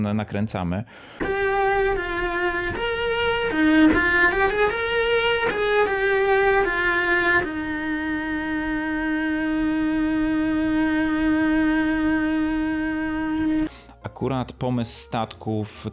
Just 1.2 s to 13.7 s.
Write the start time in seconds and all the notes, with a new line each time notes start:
1.24 G4
1.96 F4
2.75 A#4
3.50 D#4
3.93 F4
4.32 G4
4.50 G#4
4.70 A#4
5.50 G#4
5.86 G4
6.64 F4
7.43 D#4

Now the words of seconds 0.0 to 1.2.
nakręcamy.